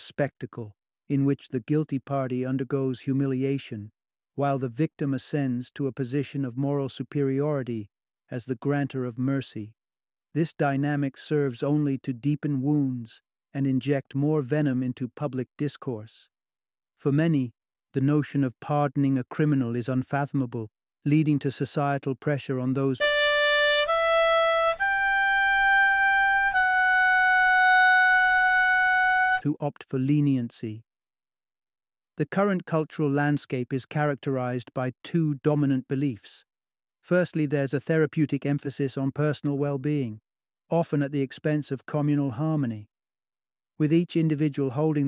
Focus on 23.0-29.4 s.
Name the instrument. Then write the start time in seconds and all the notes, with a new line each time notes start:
clarinet
23.00 D5
23.87 E5
24.78 G5
26.52 F#5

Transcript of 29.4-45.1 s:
who opt for leniency. The current cultural landscape is characterized by two dominant beliefs. Firstly, there's a therapeutic emphasis on personal well being, often at the expense of communal harmony. With each individual holding